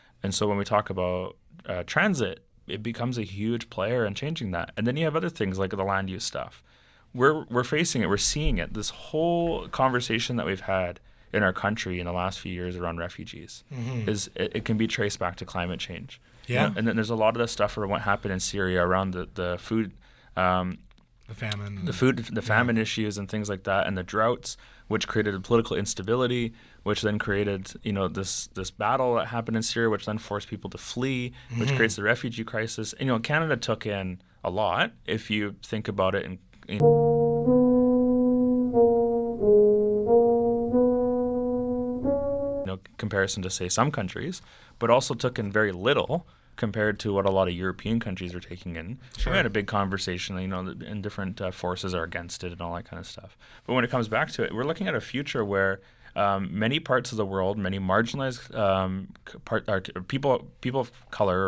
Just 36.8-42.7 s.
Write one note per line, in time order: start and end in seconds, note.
36.80 37.45 A#3
37.45 38.73 B3
38.73 39.38 A#3
39.41 40.06 G#3
40.06 40.71 A#3
40.71 42.02 B3
42.04 42.65 C#4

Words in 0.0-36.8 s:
And so when we talk about uh, transit, it becomes a huge player in changing that. And then you have other things like the land use stuff. We're we're facing it. We're seeing it. This whole conversation that we've had in our country in the last few years around refugees is it, it can be traced back to climate change. Yeah. And then there's a lot of the stuff around what happened in Syria around the the food. Um, The famine. the food, the famine issues and things like that, and the droughts, which created political instability, which then created, you know, this this battle that happened in Syria, which then forced people to flee, which creates the refugee crisis. And you know, Canada took in a lot, if you think about it in you